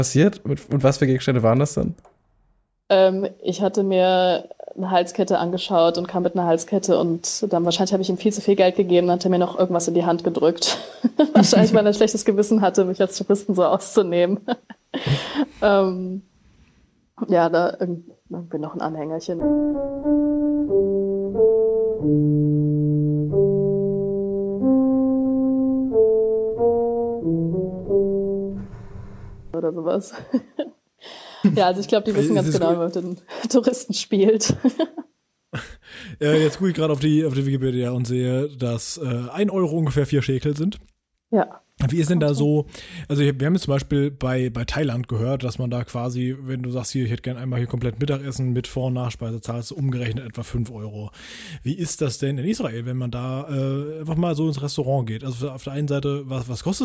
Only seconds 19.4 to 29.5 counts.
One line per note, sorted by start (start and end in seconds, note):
19.40 19.73 D4
19.73 20.03 C#4
20.03 20.68 D4
20.68 21.33 G3
21.34 21.99 A3
22.00 23.30 D3
23.31 24.60 G3
24.60 25.91 C4
25.91 26.56 A3
26.57 27.21 A#3
27.21 27.51 E3
27.51 27.84 F#3
27.88 28.53 G3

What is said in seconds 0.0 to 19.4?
passiert? Und was für Gegenstände waren das dann? Ähm, ich hatte mir eine Halskette angeschaut und kam mit einer Halskette und dann wahrscheinlich habe ich ihm viel zu viel Geld gegeben und hat er mir noch irgendwas in die Hand gedrückt. wahrscheinlich, weil er ein schlechtes Gewissen hatte, mich als Touristen so auszunehmen. ähm, ja, da irgendwie noch ein Anhängerchen